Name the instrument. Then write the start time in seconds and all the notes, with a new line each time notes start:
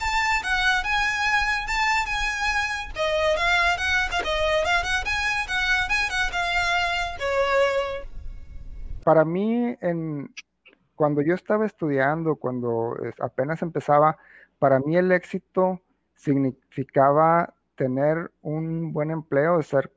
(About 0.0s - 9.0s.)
violin
0.00 A5
0.43 F#5
0.83 G#5
1.67 A5
2.06 G#5
2.96 D#5
3.36 F5
3.77 F#5
4.11 F5
4.24 D#5
4.65 F5
4.83 F#5
5.04 G#5
5.47 F#5
5.89 G#5
6.09 F#5
6.32 F5
7.19 C#5